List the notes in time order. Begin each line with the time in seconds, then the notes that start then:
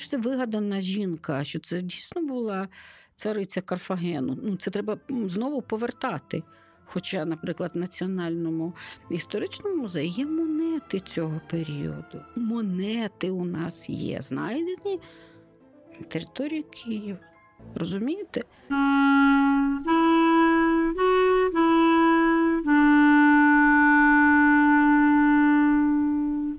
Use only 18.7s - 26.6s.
18.70 C#4
19.84 E4
20.95 F#4
21.51 E4
22.62 D4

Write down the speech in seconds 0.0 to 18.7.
що це вигадана жінка, що це дійсно була цариця Карфагену. Ну, Це треба знову повертати. Хоча, наприклад, в Національному історичному музеї є монети цього періоду. Монети у нас є, знайдені на території Києва. Розумієте?